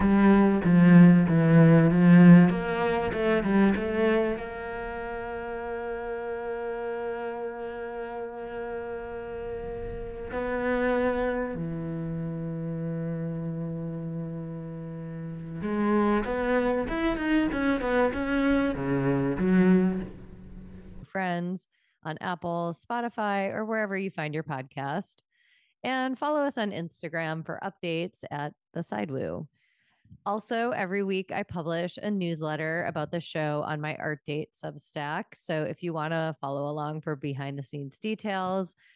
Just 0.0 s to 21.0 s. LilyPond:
\new Staff \with { instrumentName = "cello" } { \time 4/4 \tempo 4 = 96 g4 f4 e4 f4 | ais4 a8 g8 a4 ais4~ | ais1~ | ais1~ |
ais8 b2 e4.~ | e1~ | e4 gis4 b4 e'8 dis'8 | cis'8 b8 cis'4 cis4 fis4 | }